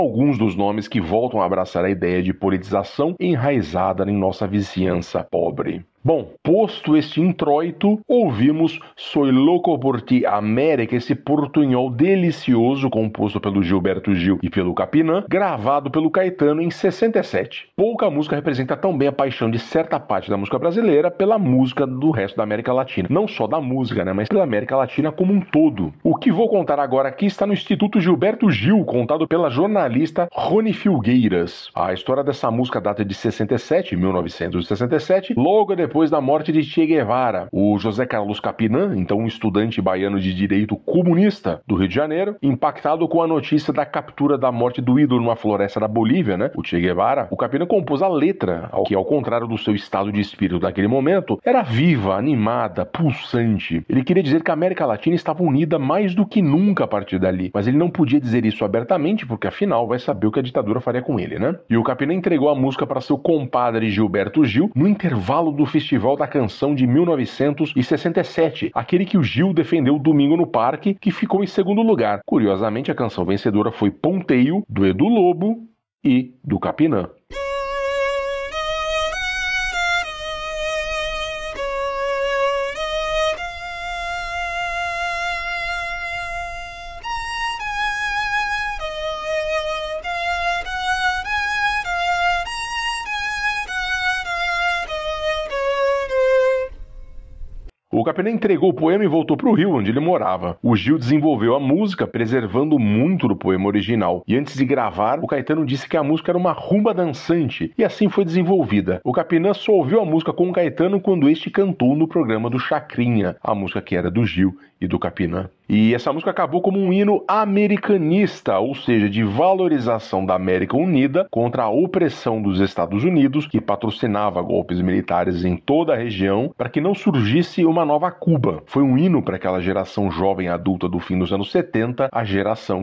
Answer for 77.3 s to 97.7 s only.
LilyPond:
\new Staff \with { instrumentName = "violin" } { \time 4/4 \tempo 4 = 99 cis''2 dis''4 fis''4 | f''8 dis''2~ dis''8 cis''4~ | cis''4 dis''4 f''2~ | f''1 |
ais''4 gis''2 dis''4~ | dis''4 f''4 fis''4 gis''4 | f''4 ais''4 gis''4 fis''4 | f''4 dis''4 cis''4 c''4 | }